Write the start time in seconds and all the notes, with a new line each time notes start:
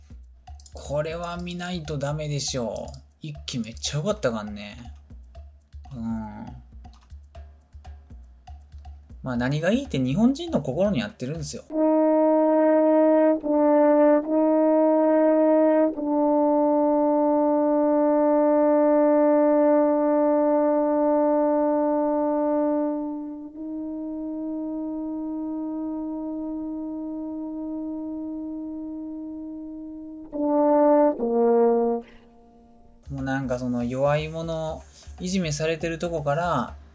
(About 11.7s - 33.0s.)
11.70 D#4
13.43 D4
14.23 D#4
15.96 D4
23.54 D#4
30.32 D4
31.19 A#3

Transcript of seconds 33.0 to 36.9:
もうなんかその弱い者、いじめされてるとこから